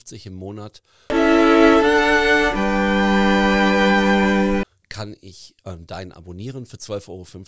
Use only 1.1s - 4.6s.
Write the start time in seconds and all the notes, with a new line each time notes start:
1.10 C#4 E4 A4 E5
1.81 D4 F#5
2.54 G3 B4 G5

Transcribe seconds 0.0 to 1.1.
im Monat